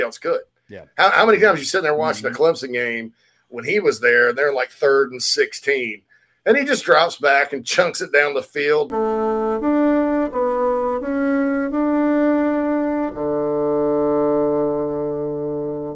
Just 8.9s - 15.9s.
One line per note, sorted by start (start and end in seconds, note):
8.90 9.60 A3
9.60 10.30 D4
10.32 11.00 B3
11.00 11.70 C#4
11.70 13.11 D4
13.14 15.95 D3